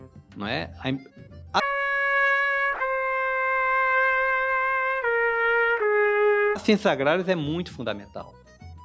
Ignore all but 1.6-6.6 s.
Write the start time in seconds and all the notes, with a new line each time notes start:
1.60 C#5
2.80 C5
5.02 A#4
5.80 G#4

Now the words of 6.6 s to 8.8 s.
a ciência agrária é muito fundamental.